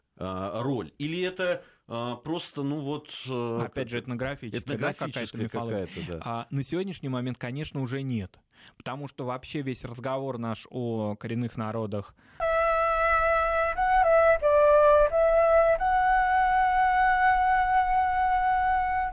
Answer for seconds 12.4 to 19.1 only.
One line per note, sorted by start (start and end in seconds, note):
12.40 13.75 E5
13.75 14.03 F#5
14.03 14.37 E5
14.41 15.08 D5
15.10 15.78 E5
15.78 19.13 F#5